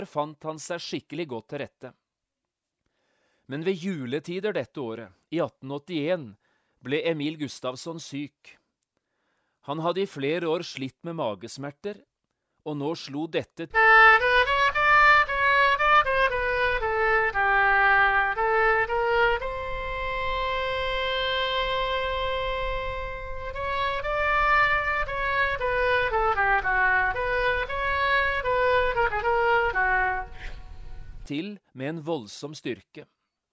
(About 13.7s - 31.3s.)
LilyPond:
\new Staff \with { instrumentName = "oboe" } { \time 4/4 \tempo 4 = 116 a'4 b'8 cis''8 d''4 cis''4 | d''8 c''8 b'4 a'4 g'4~ | g'4 a'4 ais'4 c''4~ | c''1~ |
c''2. cis''4 | d''2 cis''4 b'4 | a'8 g'8 fis'4 b'4 cis''4~ | cis''8 b'4 ais'16 gis'16 ais'4 fis'4 | }